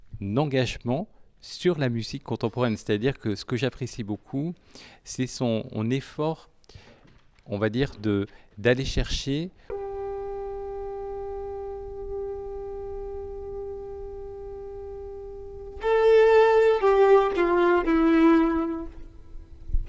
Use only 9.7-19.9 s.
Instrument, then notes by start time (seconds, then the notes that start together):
violin
9.70 G4
15.82 A4
16.80 G4
17.36 F4
17.84 E4